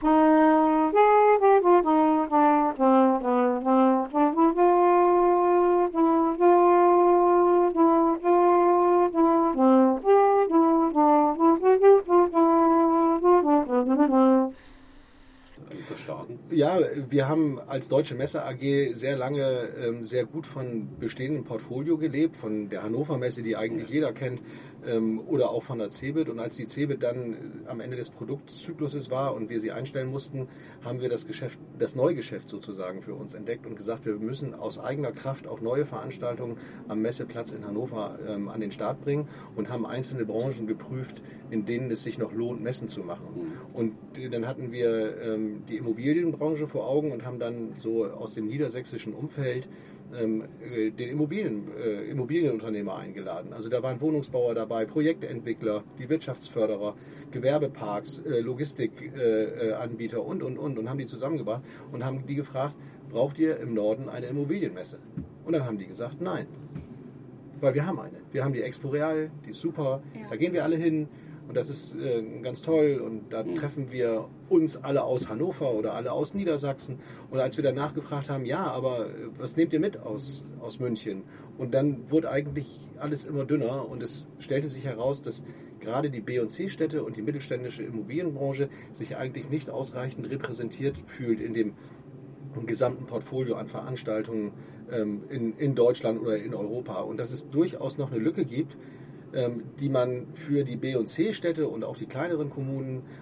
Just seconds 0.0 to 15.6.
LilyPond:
\new Staff \with { instrumentName = "saxophone" } { \time 4/4 \tempo 4 = 132 dis'2 gis'4 g'8 f'8 | dis'4 d'4 c'4 b4 | c'4 d'8 e'8 f'2~ | f'4 e'4 f'2~ |
f'4 e'4 f'2 | e'4 c'4 g'4 e'4 | d'4 e'8 fis'8 g'8 f'8 e'4~ | e'4 f'8 d'8 b8 c'16 d'16 c'4 | }